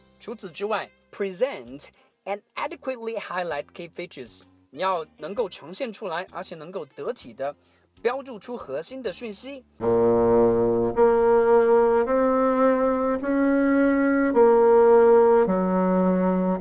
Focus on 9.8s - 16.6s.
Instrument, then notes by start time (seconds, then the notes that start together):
bassoon
9.80 A#2
10.95 A#3
12.05 C4
13.21 C#4
14.33 A#3
15.46 F#3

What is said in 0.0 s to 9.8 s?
除此之外，present and adequately highlight key features，你要能够呈现出来，而且能够得体的 标注出核心的讯息，